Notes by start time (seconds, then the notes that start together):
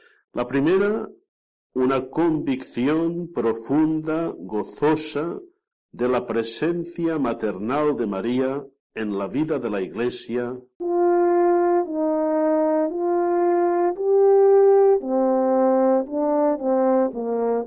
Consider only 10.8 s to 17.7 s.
10.80 F4
11.85 D#4
12.90 F4
13.95 G4
15.00 C4
16.06 D4
16.58 C4
17.13 A#3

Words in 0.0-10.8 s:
La primera, una convicción profunda, gozosa, de la presencia maternal de María en la vida de la Iglesia